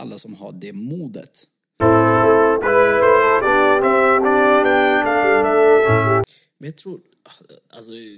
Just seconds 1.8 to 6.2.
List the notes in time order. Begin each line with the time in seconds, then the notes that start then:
1.80 A2 C4 E4 A4
2.21 A3
2.61 G#3 E4 B4
3.01 A3 C5
3.21 A4
3.41 B3 D4 G4 D5
3.79 C4 E5
4.23 D4 D5
4.62 B3 G5
5.04 A3 A4 F5
5.22 G3
5.41 A3 E5
5.83 A2 C#4
6.05 G4